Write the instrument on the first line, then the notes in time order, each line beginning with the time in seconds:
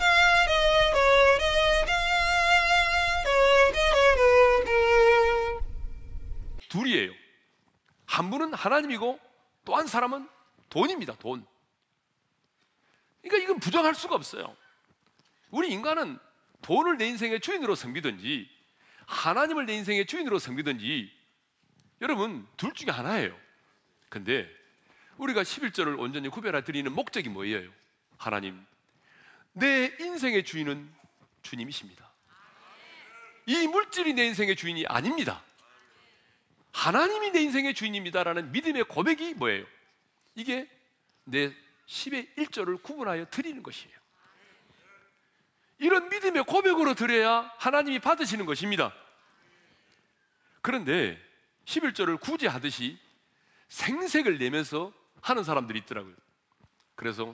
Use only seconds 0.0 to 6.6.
violin
0.00 F5
0.47 D#5
0.93 C#5
1.39 D#5
1.86 F5
3.25 C#5
3.74 D#5
3.93 C#5
4.15 B4
4.66 A#4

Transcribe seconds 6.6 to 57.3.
둘이에요. 한 분은 하나님이고 또한 사람은 돈입니다. 돈. 그러니까 이건 부정할 수가 없어요. 우리 인간은 돈을 내 인생의 주인으로 섬기든지 하나님을 내 인생의 주인으로 섬기든지 여러분 둘 중에 하나예요. 근데 우리가 11절을 온전히 구별해 드리는 목적이 뭐예요? 하나님, 내 인생의 주인은 주님이십니다. 이 물질이 내 인생의 주인이 아닙니다. 하나님이 내 인생의 주인입니다라는 믿음의 고백이 뭐예요? 이게 내 10의 1절을 구분하여 드리는 것이에요. 이런 믿음의 고백으로 드려야 하나님이 받으시는 것입니다. 그런데 11절을 구제하듯이 생색을 내면서 하는 사람들이 있더라고요. 그래서